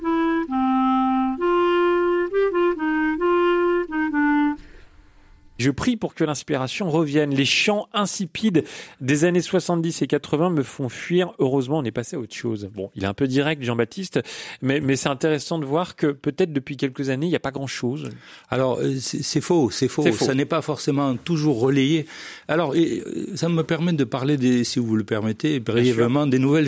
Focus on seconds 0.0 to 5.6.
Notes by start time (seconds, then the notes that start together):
0.00 E4
0.48 C4
1.38 F4
2.30 G4
2.51 F4
2.75 D#4
3.17 F4
3.88 D#4
4.09 D4